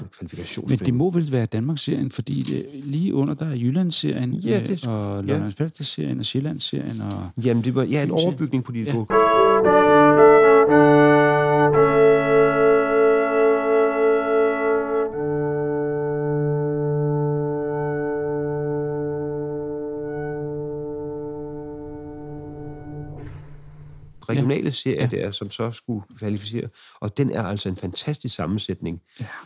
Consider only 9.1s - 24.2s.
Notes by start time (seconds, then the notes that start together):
9.10 A3 E4 A4 C#5
9.35 G3
9.62 F#3 D4 D5
9.87 D3
10.16 A3 E5
10.41 C#4
10.67 D3 D4 F#5
11.72 A3 C#4 E5
15.10 D3 D4 F#5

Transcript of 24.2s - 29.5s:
regionale ja, serier ja. der, som så skulle kvalificere. Og den er altså en fantastisk sammensætning. Ja.